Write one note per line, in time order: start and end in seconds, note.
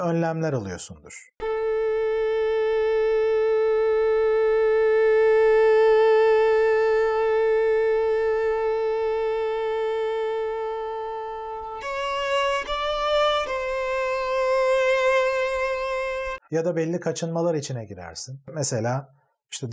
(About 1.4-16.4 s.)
1.40 11.81 A4
11.81 12.65 C#5
12.67 13.46 D5
13.46 16.38 C5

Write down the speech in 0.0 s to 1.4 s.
önlemler alıyorsundur.